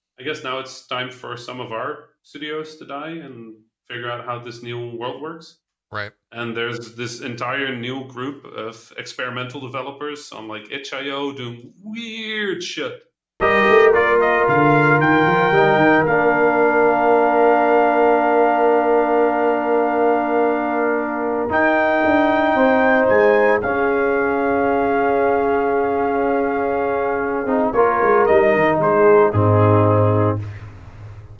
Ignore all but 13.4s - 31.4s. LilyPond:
<<
  \new Staff \with { instrumentName = "trumpet" } { \time 4/4 \tempo 4 = 113 dis''4 d''8 dis''8 f''4 g''4~ | g''4 f''2.~ | f''1~ | f''2.~ f''16 g''8.~ |
g''2~ g''16 gis''4 f''8.~ | f''1~ | f''2. cis''4 | dis''4 c''4 gis'2 | }
  \new Staff \with { instrumentName = "horn" } { \time 4/4 ais'1~ | ais'1~ | ais'1~ | ais'1~ |
ais'4~ ais'16 c''2 gis'8.~ | gis'1~ | gis'2. ais'4~ | ais'4 gis'4 dis'2 | }
  \new Staff \with { instrumentName = "trombone" } { \time 4/4 g'4 f'2. | dis'4 d'2.~ | d'1~ | d'2.~ d'16 dis'8.~ |
dis'2.~ dis'16 cis'8.~ | cis'1~ | cis'2~ cis'8 dis'8 f'4 | dis'2 c'2 | }
  \new Staff \with { instrumentName = "tuba" } { \time 4/4 g8 a8 ais4 d4 dis8 f8 | g8 dis8 ais2.~ | ais1~ | ais2.~ ais16 dis'8.~ |
dis'16 d'4 c'4 gis4 cis'8.~ | cis'1~ | cis'2~ cis'8 c'8 ais8 gis8 | g8 dis8 gis4 gis,2 | }
>>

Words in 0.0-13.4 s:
I guess now it's time for some of our studios to die and figure out how this new world works. right. And there's this entire new group of experimental developers on like itch.io doing weird shit.